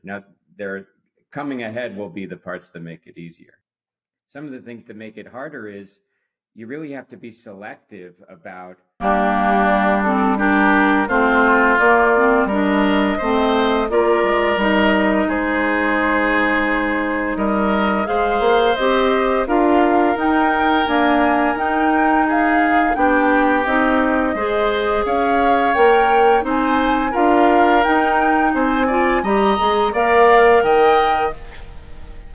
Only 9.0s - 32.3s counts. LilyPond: <<
  \new Staff \with { instrumentName = "flute" } { \time 4/4 \tempo 4 = 86 g'4. a'8 ais'4 c''4 | d''4 dis''2 d''4 | dis''4 c''2. | dis''4 f''4 dis''4 f''4 |
g''4 gis''4 g''4 f''4 | g''4 dis''2 f''4 | g''4 gis''4 f''4 g''4 | gis''4 ais''4 f''4 g''4 | }
  \new Staff \with { instrumentName = "oboe" } { \time 4/4 d'2 g'4 f'4~ | f'4 ais'4 c''4 ais'4~ | ais'4 gis'2. | ais'4 c''2 ais'4~ |
ais'2. gis'4 | g'2 c''4 cis''4~ | cis''4 c''4 ais'2 | c''8 d''8 dis''4 d''4 dis''4 | }
  \new Staff \with { instrumentName = "clarinet" } { \time 4/4 ais4. c'8 d'4 c'4 | ais8 c'8 d'4 c'4 f'4 | dis'1~ | dis'4 gis'4 g'4 f'4 |
dis'4 ais4 dis'2 | d'4 dis'4 gis'2 | ais'4 dis'4 f'4 dis'4~ | dis'8 f'8 g'8 gis'8 ais'2 | }
  \new Staff \with { instrumentName = "bassoon" } { \time 4/4 g2. a4 | ais4 g4 a4 ais8 gis8 | g4 gis2. | g4 gis8 ais8 c'4 d'4 |
dis'4 d'4 dis'2 | b4 c'4 gis4 cis'4 | ais4 c'4 d'4 dis'4 | c'4 g8 gis8 ais4 dis4 | }
>>